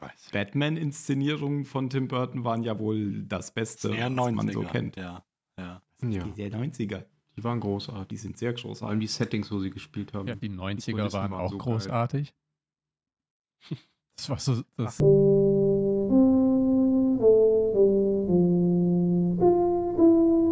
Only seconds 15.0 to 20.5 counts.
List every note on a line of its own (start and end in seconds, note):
15.00 16.09 G3
16.09 17.20 C4
17.20 17.74 A3
17.74 18.27 G3
18.27 19.38 F3
19.40 19.96 F4
19.97 20.52 E4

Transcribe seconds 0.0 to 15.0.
Batman-Inszenierungen von Tim Burton waren ja wohl das Beste, was 90er. man so kennt. Ja, ja. Ja. Die der 90er, Die waren großartig. die sind sehr Vor großartig. allem die Settings, wo sie gespielt haben. Ja, die 90er Kulissen waren waren auch so großartig. Das war so das